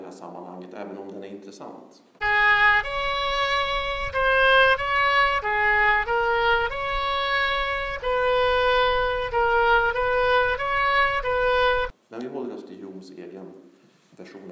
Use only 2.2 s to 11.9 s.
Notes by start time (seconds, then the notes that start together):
2.20 G#4
2.83 C#5
4.13 C5
4.77 C#5
5.42 G#4
6.06 A#4
6.70 C#5
8.02 B4
9.31 A#4
9.94 B4
10.58 C#5
11.23 B4